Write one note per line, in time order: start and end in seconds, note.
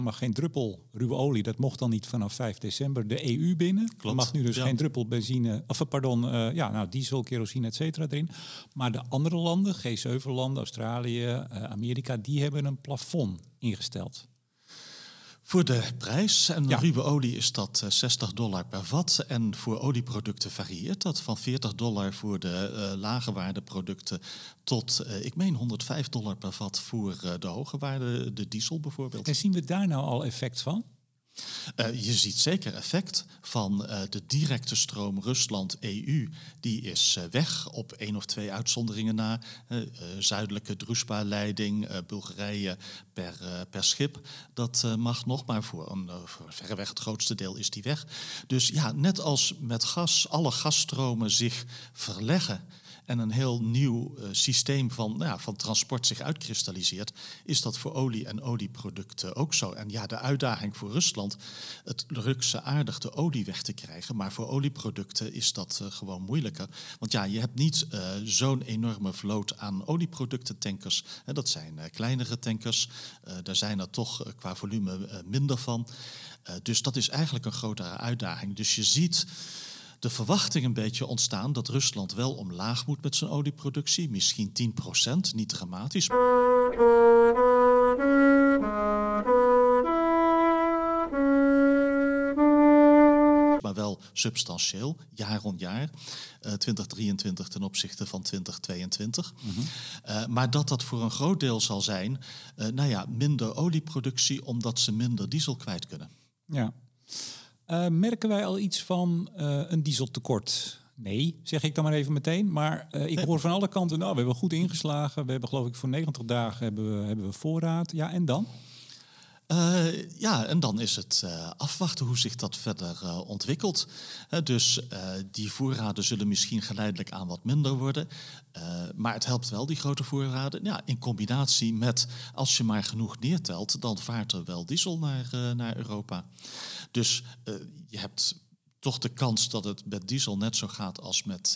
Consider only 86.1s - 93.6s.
86.10 86.69 B3
86.77 87.34 A#3
87.34 87.96 B3
87.97 88.59 C#4
88.60 89.22 G#3
89.24 89.83 B3
89.83 91.08 E4
91.11 92.35 C#4
92.35 93.60 D4